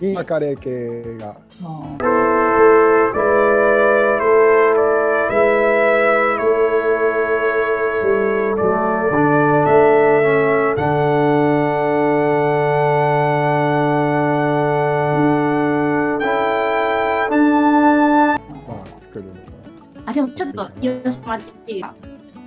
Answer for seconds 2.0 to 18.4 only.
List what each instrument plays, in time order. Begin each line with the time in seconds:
2.00 tuba B3, horn E4, trombone A4, trumpet C5
2.56 tuba A3
3.13 tuba G#3, trombone E4, horn B4, trumpet D5
4.19 tuba A3, horn A4, trumpet C5
4.76 trumpet D5
5.28 tuba G#3, horn B4, trumpet E5
6.37 tuba A3, horn A4, trumpet C#5
8.01 tuba G3
8.57 tuba F#3, trombone A3, trumpet D5
9.10 tuba D3, trombone D4
9.65 tuba A3, trumpet E5
10.22 trombone C#4
10.76 tuba D3, trombone D4, trumpet F#5
15.13 tuba D4
16.19 tuba C#4, trombone E4, trumpet G5
17.28 trombone D4, tuba D4, trumpet A5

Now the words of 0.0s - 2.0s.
キーマカレー系が、あ